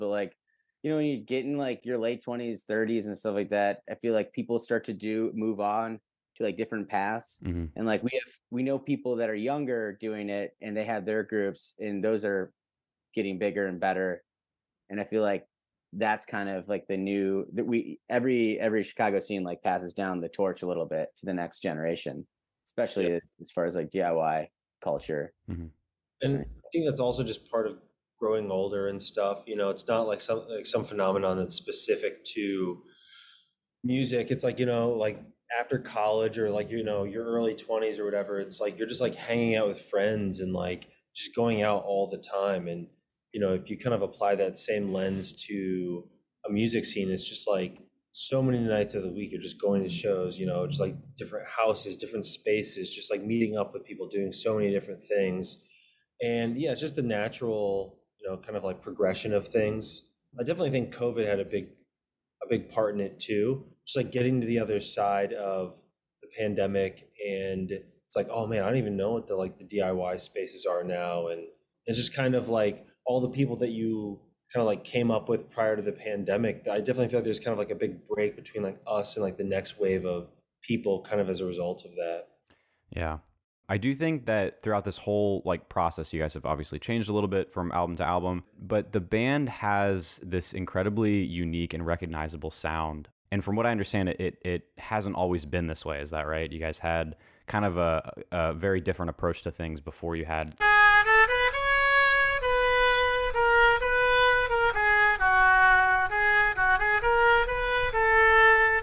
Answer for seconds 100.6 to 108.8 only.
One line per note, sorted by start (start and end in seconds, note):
100.60 101.04 G#4
101.04 101.27 A4
101.27 101.50 B4
101.52 102.41 C#5
102.41 103.33 B4
103.34 103.80 A#4
103.81 104.49 B4
104.49 104.72 A#4
104.74 105.18 G#4
105.18 106.09 F#4
106.09 106.55 G#4
106.55 106.78 F#4
106.78 107.01 G#4
107.01 107.46 A#4
107.46 107.92 B4
107.92 108.83 A4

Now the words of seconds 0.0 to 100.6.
but like you know when you get in like your late 20s 30s and stuff like that i feel like people start to do move on to like different paths. Hmm and like we have we know people that are younger doing it and they have their groups and those are getting bigger and better. And i feel like that's kind of like the new that we every every chicago scene like passes down the torch a little bit to the next generation especially as far as like diy culture. And i think that's also just part of growing older and stuff you know it's not like some like some phenomenon that's specific to music. It's like, you know, like after college or like, you know, your early 20s or whatever, it's like you're just like hanging out with friends and like just going out all the time. And, you know, if you kind of apply that same lens to a music scene, it's just like so many nights of the week you're just going to shows, you know, just like different houses, different spaces, just like meeting up with people, doing so many different things. And yeah, it's just the natural, you know, kind of like progression of things. I definitely think COVID had a big a big part in it too. Just like getting to the other side of the pandemic and it's like, oh man, I don't even know what the like the DIY spaces are now. And it's just kind of like all the people that you kind of like came up with prior to the pandemic. I definitely feel like there's kind of like a big break between like us and like the next wave of people kind of as a result of that. Yeah. I do think that throughout this whole like process, you guys have obviously changed a little bit from album to album, but the band has this incredibly unique and recognizable sound. And from what I understand, it it, it hasn't always been this way. Is that right? You guys had kind of a, a very different approach to things before you had